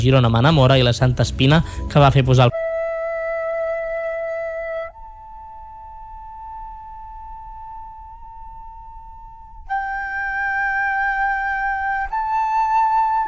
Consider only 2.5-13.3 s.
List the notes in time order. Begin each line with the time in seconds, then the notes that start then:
2.50 E5
4.88 A5
9.67 G5
12.10 A5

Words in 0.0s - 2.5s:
Girona m'enamora i la Santa Espina que va fer posar